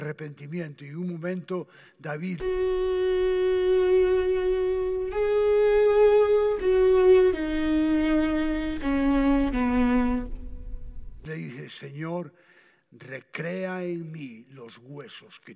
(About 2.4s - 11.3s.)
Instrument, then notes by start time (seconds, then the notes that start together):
viola
2.40 F#4
5.11 G#4
6.60 F#4
7.33 D#4
8.82 C#4
9.52 B3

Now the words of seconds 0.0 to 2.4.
arrepentimiento. Y en un momento David